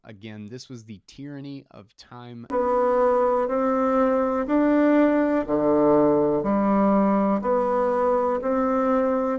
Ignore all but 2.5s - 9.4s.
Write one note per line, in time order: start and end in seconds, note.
2.50 3.48 B3
3.48 4.46 C4
4.47 5.45 D4
5.46 6.43 D3
6.43 7.41 G3
7.41 8.40 B3
8.42 9.39 C4